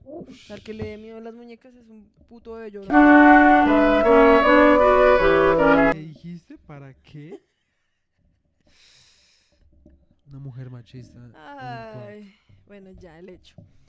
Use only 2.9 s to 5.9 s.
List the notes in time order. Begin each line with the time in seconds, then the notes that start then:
2.90 D4 F#4 F#5
3.65 G#3 B4 E5
4.03 A#3 C#4 C#5
4.42 B3 D4 D5
4.79 F#4 B4
5.17 E3 G4 C#5
5.56 C#4 A#4 D5
5.75 G#4 E5